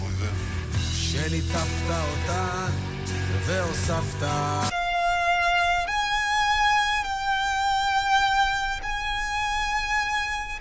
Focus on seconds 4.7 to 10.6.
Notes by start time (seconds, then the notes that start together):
4.70 F5
5.87 G#5
7.04 G5
8.82 G#5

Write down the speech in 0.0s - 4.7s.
אויבינו. שליטפת אותן והוספת